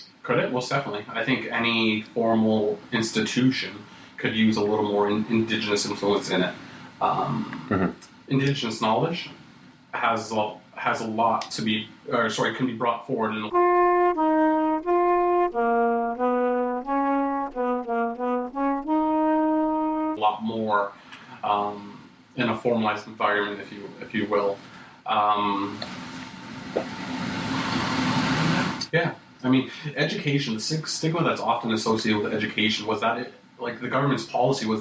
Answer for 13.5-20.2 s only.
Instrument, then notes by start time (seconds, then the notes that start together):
saxophone
13.52 F4
14.14 D#4
14.82 F4
15.51 A#3
16.16 B3
16.82 C#4
17.53 B3
17.85 A#3
18.16 B3
18.51 C#4
18.84 D#4